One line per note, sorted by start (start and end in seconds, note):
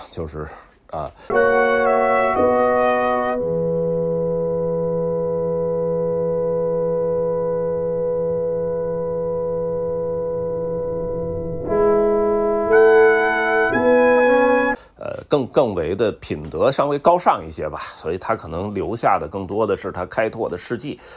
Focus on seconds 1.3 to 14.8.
1.30 2.35 A#3
1.30 3.36 F#4
1.30 2.33 C#5
1.30 1.85 F#5
1.85 2.35 E5
2.35 3.40 B3
2.35 12.69 B4
2.35 3.38 D#5
3.36 11.68 E3
3.36 11.64 G#4
3.36 12.69 E5
11.65 12.66 G#3
11.65 14.24 E4
12.66 13.70 A3
12.66 13.72 A4
12.66 13.72 F#5
13.72 14.75 B3
13.72 14.75 B4
13.72 14.75 G#5
14.25 14.75 C#4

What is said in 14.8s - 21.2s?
呃，更更为的品德稍微高尚一些吧，所以他可能留下的更多的是他开拓的事迹。